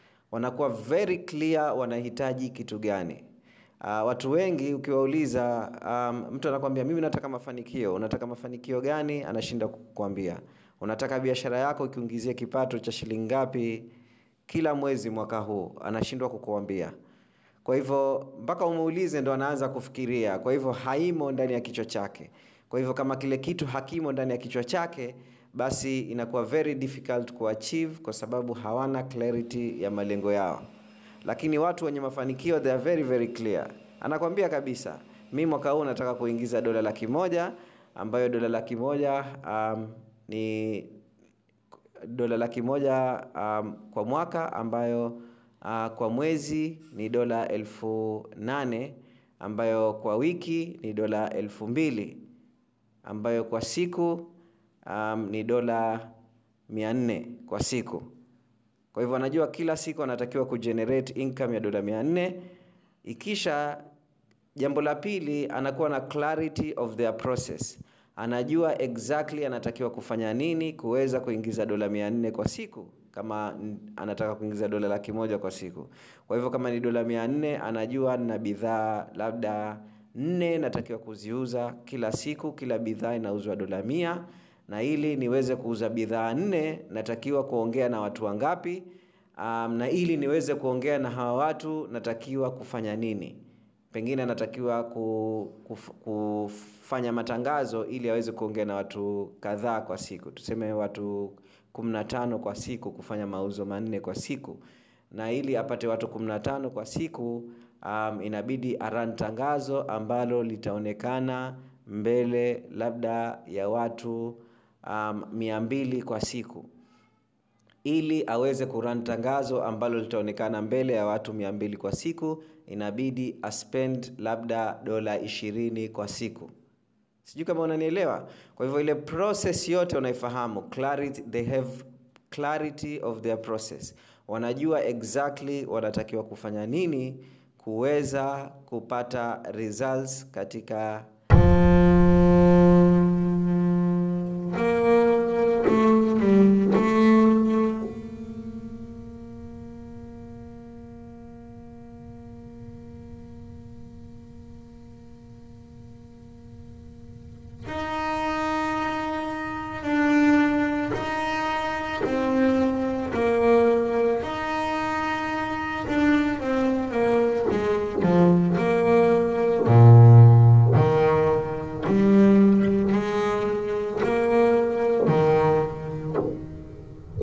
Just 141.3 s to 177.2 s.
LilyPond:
\new Staff \with { instrumentName = "double bass" } { \time 4/4 \tempo 4 = 55 f2. ais4 | a8 g8 a4 ais2~ | ais1~ | ais2. dis'4~ |
dis'4 d'4 dis'4 c'4 | ais4 dis'4. d'8 c'8 ais8 | gis8 f8 ais4 ais,4 dis4 | g4 gis4 ais4 dis4 | }